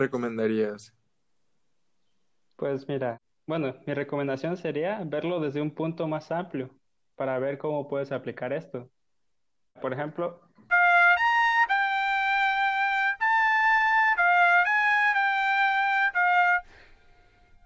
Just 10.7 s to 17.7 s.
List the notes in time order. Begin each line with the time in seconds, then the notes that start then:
10.70 F5
11.16 A#5
11.68 G5
13.19 A5
14.17 F5
14.65 G#5
15.14 G5
16.14 F5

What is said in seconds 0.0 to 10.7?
recomendarías? pues mira, bueno, mi recomendación sería verlo desde un punto más amplio para ver cómo puedes aplicar esto. Por ejemplo,